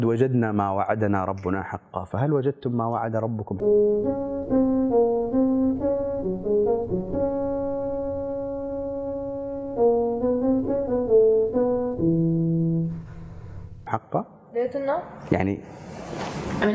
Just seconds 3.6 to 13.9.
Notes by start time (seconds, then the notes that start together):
3.60 G#3
4.03 C#4
4.50 C4
4.90 A#3
5.31 C4
5.79 C#4
6.22 F#3
6.44 G#3
6.66 A#3
6.90 F#3
7.13 C#4
9.76 A#3
10.21 B3
10.41 C4
10.67 C#4
10.87 B3
11.07 A3
11.53 B3
11.98 E3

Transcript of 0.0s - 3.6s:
وجدنا ما وعدنا ربنا حقا. فهل وجدتم ما وعد ربكم